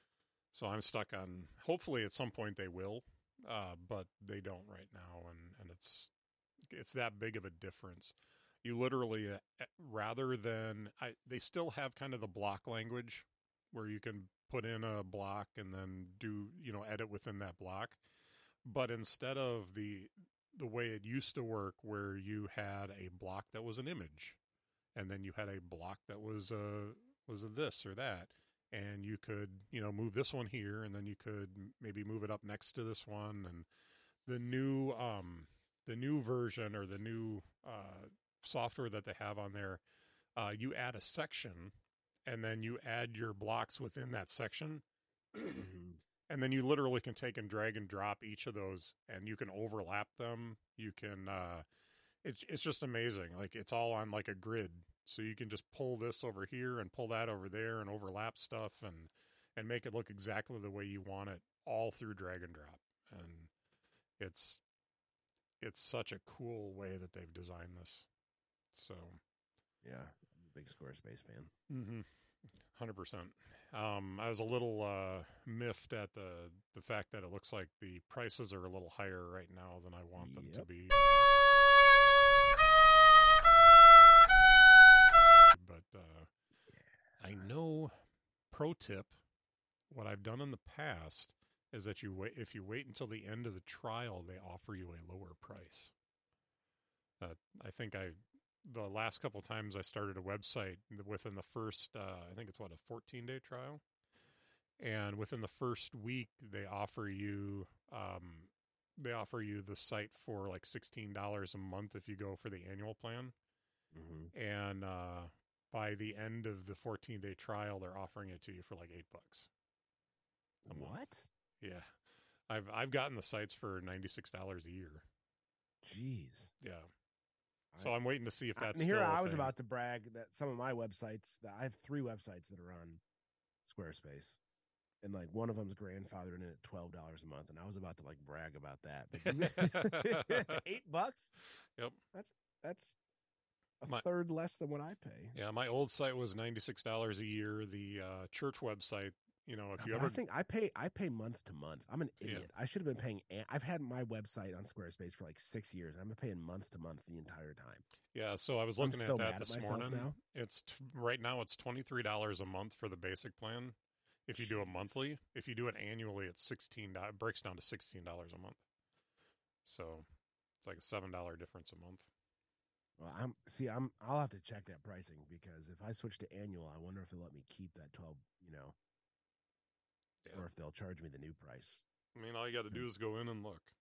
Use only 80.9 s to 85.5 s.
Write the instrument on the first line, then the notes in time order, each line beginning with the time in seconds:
oboe
80.90 C#5
82.57 D#5
83.43 E5
84.28 F#5
85.12 E5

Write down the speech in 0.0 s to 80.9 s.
so I'm stuck on, hopefully at some point they will, uh, but they don't right now. And, and it's, it's that big of a difference. You literally, uh, rather than, I, they still have kind of the block language where you can put in a block and then do you know edit within that block. But instead of the the way it used to work where you had a block that was an image and then you had a block that was a was a this or that and you could you know move this one here and then you could maybe move it up next to this one and the new um the new version or the new uh software that they have on there uh you add a section and then you add your blocks within that section. Mm-hmm. and then you literally can take and drag and drop each of those and you can overlap them. You can uh it's it's just amazing. Like it's all on like a grid. So you can just pull this over here and pull that over there and overlap stuff and and make it look exactly the way you want it all through drag and drop. and it's it's such a cool way that they've designed this. So, yeah, big Squarespace fan. mm-hmm. Hundred percent. Um, I was a little uh, miffed at the the fact that it looks like the prices are a little higher right now than I want them to be.